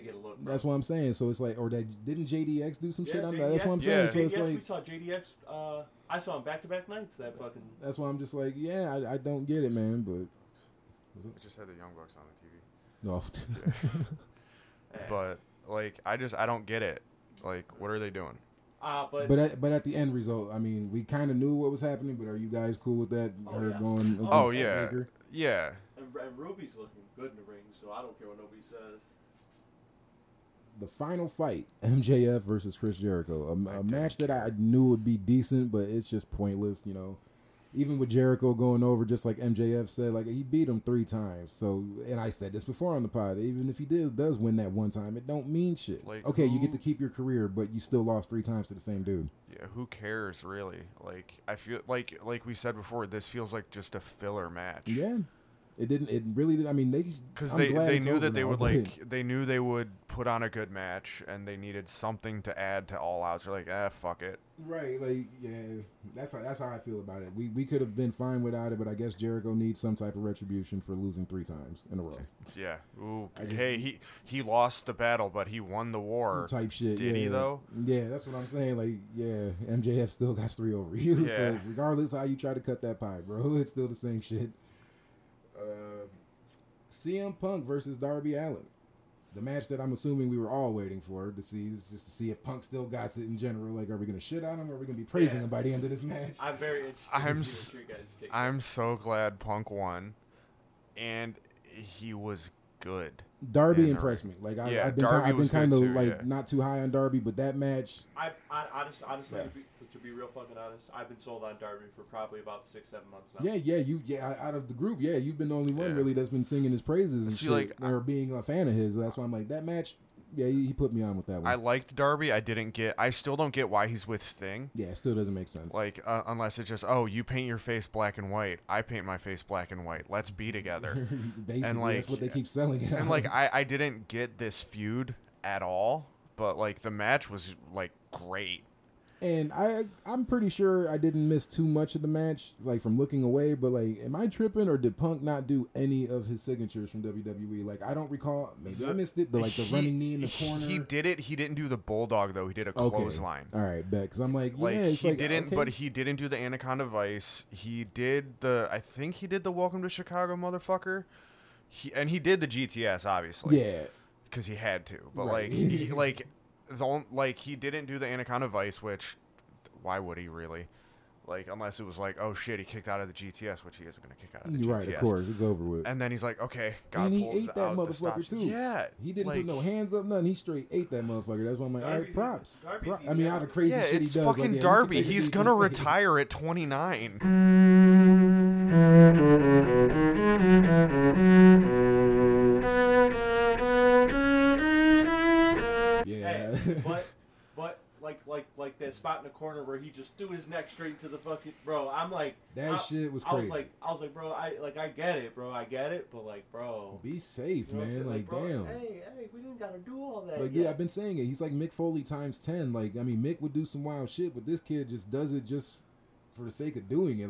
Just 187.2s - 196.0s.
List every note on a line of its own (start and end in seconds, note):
187.22 188.70 F#3
188.70 189.18 E3
189.18 189.40 D3
189.40 189.64 C#3
189.65 189.90 B2
189.91 190.15 D#3
190.15 190.39 G#3
190.39 190.64 F#3
190.66 190.90 E3
190.90 191.14 C#3
191.14 191.63 F#3
191.64 192.62 B2
192.62 193.11 B3
193.11 193.58 A#3
193.58 194.08 B3
194.11 194.58 C#4
194.58 195.05 D#4
195.05 195.55 E4
195.59 196.04 A#3